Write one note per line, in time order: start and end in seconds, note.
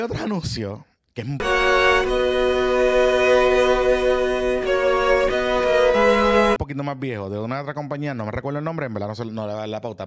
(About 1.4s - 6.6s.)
1.40 2.04 A#3
1.40 5.93 F#4
1.40 2.04 C#5
1.40 2.06 F#5
2.04 4.62 B3
2.04 4.62 B4
2.04 4.65 D#5
4.63 5.27 A#3
4.63 5.30 C#5
4.63 5.29 C#5
5.29 5.63 B3
5.29 6.56 B4
5.29 5.93 D#5
5.63 5.93 A#3
5.93 6.56 G#3
5.93 6.56 G#4
5.93 6.56 E5